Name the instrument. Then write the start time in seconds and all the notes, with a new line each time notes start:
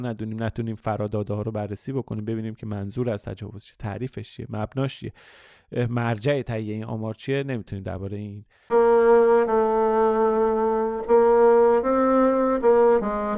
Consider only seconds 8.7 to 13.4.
bassoon
8.70 A#3
9.46 A3
11.07 A#3
11.82 C4
12.61 A#3
13.00 G#3